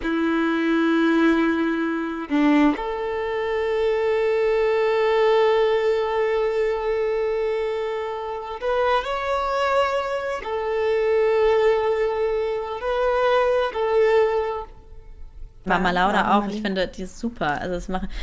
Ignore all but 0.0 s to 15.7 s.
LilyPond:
\new Staff \with { instrumentName = "violin" } { \time 4/4 \tempo 4 = 131 e'1~ | e'4 d'4 a'2~ | a'1~ | a'1~ |
a'2~ a'8. b'4 cis''16~ | cis''2~ cis''8. a'4~ a'16~ | a'1 | b'2 a'2 | }